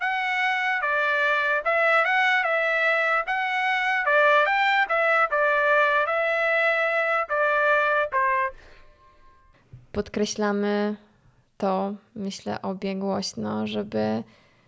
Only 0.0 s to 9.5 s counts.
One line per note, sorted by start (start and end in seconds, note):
0.00 0.81 F#5
0.81 1.62 D5
1.64 2.05 E5
2.05 2.43 F#5
2.43 3.24 E5
3.27 4.05 F#5
4.05 4.46 D5
4.46 4.86 G5
4.88 5.29 E5
5.30 6.06 D5
6.06 7.28 E5
7.29 8.10 D5
8.12 8.53 C5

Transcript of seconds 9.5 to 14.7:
podkreślamy to, myślę, obie głośno, żeby